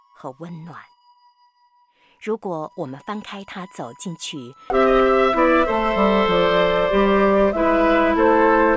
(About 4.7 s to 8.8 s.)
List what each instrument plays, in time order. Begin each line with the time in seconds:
4.70 bassoon C4, clarinet G4, flute E5, oboe E5
4.85 oboe D#5
5.05 oboe E5
5.32 bassoon B3, clarinet E4, oboe D5
5.66 bassoon A3, clarinet A4, oboe C5
5.95 bassoon G3
6.26 bassoon F3, flute D5
6.90 bassoon G3, clarinet G4
7.52 bassoon G#3, clarinet E4, oboe B4, flute E5
8.15 bassoon A3, oboe A4, flute C5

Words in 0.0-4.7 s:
和温暖。如果我们翻开它走进去，